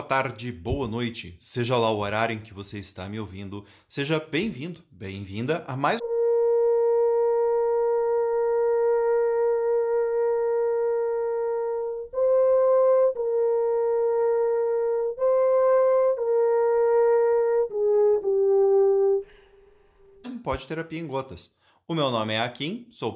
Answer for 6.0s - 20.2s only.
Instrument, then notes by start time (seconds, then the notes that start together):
horn
6.00 A#4
12.12 C5
13.15 A#4
15.17 C5
16.17 A#4
17.70 G#4
18.22 G4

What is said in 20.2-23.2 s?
um Pode Terapia em Gotas. O meu nome é Akin, sou